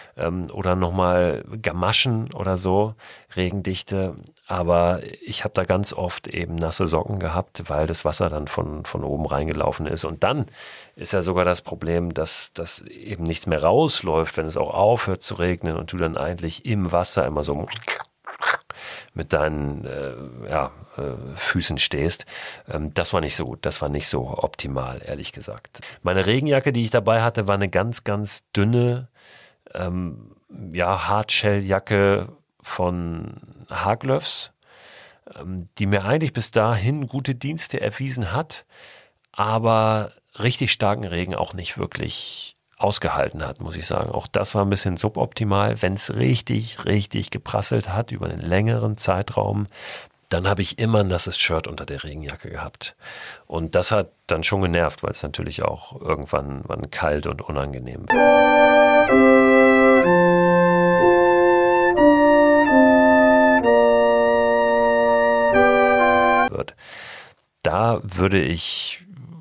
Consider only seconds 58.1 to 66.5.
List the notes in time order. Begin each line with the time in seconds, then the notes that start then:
58.10 B3 D4 D5 G5
59.08 C4 G4 C5 E5
60.02 F3 F4 A5
61.01 F4
61.94 D4 D5 A#5
62.65 C4 D#5 A5
63.61 A#3 D5 A#5
65.51 B3 G4 G5
65.98 F4